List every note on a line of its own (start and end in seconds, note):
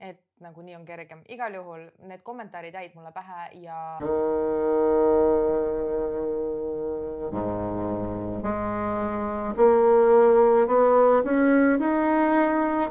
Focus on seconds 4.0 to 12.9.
4.00 7.31 D#3
7.31 8.42 G#2
8.42 9.54 G#3
9.56 10.67 A#3
10.67 11.22 B3
11.24 11.79 C#4
11.79 12.90 D#4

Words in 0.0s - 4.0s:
et nagu nii on kergem, igal juhul need kommentaarid jäid mulle pähe ja